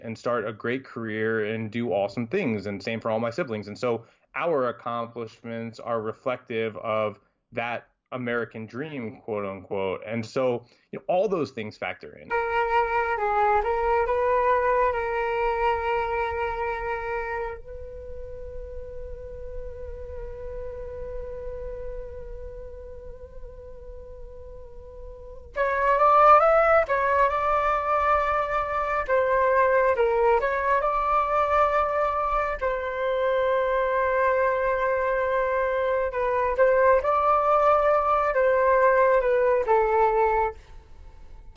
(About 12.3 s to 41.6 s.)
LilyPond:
\new Staff \with { instrumentName = "flute" } { \time 4/4 \tempo 4 = 68 ais'4 gis'8 ais'8 b'4 ais'4~ | ais'2 b'2~ | b'1~ | b'2. cis''8 d''8 |
e''8 cis''8 d''2 c''4 | ais'8 cis''8 d''2 c''4~ | c''2. b'8 c''8 | d''4. c''4 b'8 a'4 | }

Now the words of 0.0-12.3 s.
and start a great career and do awesome things. And same for all my siblings. And so our accomplishments are reflective of that American dream, quote unquote. And so, you know, all those things factor in.